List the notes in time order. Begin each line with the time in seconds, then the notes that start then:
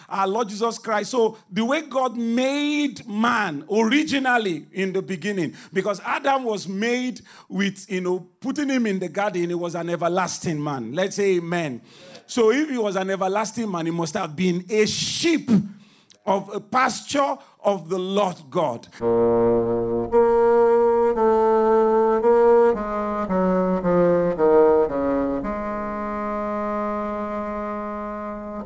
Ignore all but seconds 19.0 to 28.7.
19.00 A#2
20.11 A#3
21.14 A3
22.21 A#3
22.74 G#3
23.28 F#3
23.82 F3
24.36 D#3
24.87 C#3
25.42 G#3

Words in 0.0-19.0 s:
Our Lord Jesus Christ. So, the way God made man originally in the beginning, because Adam was made with, you know, putting him in the garden, he was an everlasting man. Let's say amen. So, if he was an everlasting man, he must have been a sheep of a pasture of the Lord God.